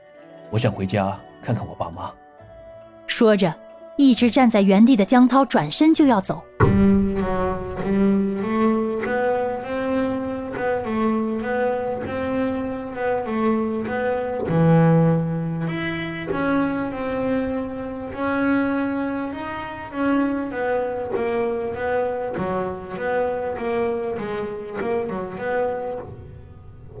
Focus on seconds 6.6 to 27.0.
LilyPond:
\new Staff \with { instrumentName = "double bass" } { \time 4/4 \tempo 4 = 99 g4 fis4 g4 a4 | b4 c'4. b8 a4 | b4 c'4. b8 a4 | b4 e2 e'4 |
cis'4 c'2 cis'4~ | cis'4 dis'4 cis'4 b4 | ais4 b4 fis4 b4 | ais4 gis4 ais8 fis8 b4 | }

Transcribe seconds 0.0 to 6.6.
我想回家看看我爸妈。说着，一直站在原地的江涛转身就要走，